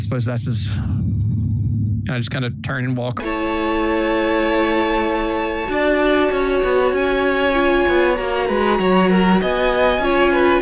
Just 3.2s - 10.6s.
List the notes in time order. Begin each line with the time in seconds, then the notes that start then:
3.20 A3 E4 C#5 A5
5.65 D4 F#4 D5
6.31 C#4 C#5
6.63 B3
6.92 C#4 G#5
7.54 F4
7.88 B3
8.15 A#3 F#4 A#5
8.47 G#3 B4
8.79 F#3 C#5
9.10 A#4
9.41 B3 D#5 G#5
9.98 C#4 F4 C#5
10.32 B4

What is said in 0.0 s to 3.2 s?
suppose that's as And I just kind of turn and walk